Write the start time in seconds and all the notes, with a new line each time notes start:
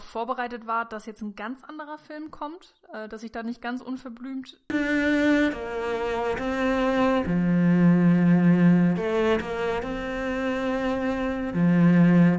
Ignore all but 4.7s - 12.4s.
4.70 D4
5.52 A#3
6.38 C4
7.26 F3
8.96 A3
9.40 A#3
9.82 C4
11.53 F3